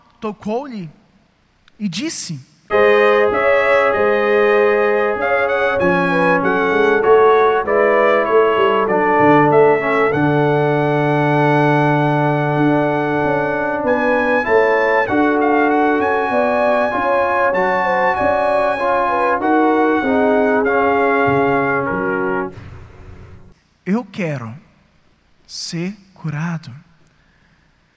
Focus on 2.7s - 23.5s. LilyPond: <<
  \new Staff \with { instrumentName = "trumpet" } { \time 4/4 \tempo 4 = 97 dis''4 e''4 dis''2 | f''8 fis''8 gis''4 fis''4 cis''4 | d''4 cis''4 d''4 e''4 | fis''1~ |
fis''2 gis''4 a''4 | fis''8 f''8 fis''8 gis''2~ gis''8 | a''4 gis''2 fis''4~ | fis''4 f''2 ais'4 | }
  \new Staff \with { instrumentName = "horn" } { \time 4/4 c''4 cis''4 c''2 | cis''4. b'8 a'2 | b'4 a'2.~ | a'1~ |
a'2 b'4 cis''4 | a'2 d''4 cis''4~ | cis''8 c''8 d''4 cis''8 b'8 ais'4 | gis'2. fis'4 | }
  \new Staff \with { instrumentName = "trombone" } { \time 4/4 gis'1~ | gis'4 cis'2 fis'4 | e'2 d'4. cis'8 | d'1~ |
d'2. e'4 | fis'2. f'4 | fis'2 f'4 fis'4 | dis'4 cis'2. | }
  \new Staff \with { instrumentName = "tuba" } { \time 4/4 gis4 cis'4 gis2 | cis'4 f4 fis8 gis8 a4 | gis4 a8 g8 fis8 d8 a4 | d1 |
d'4 cis'4 b4 a4 | d'4. cis'8 b4 cis'4 | fis4 cis'2 dis'4 | c'4 cis'4 cis4 fis4 | }
>>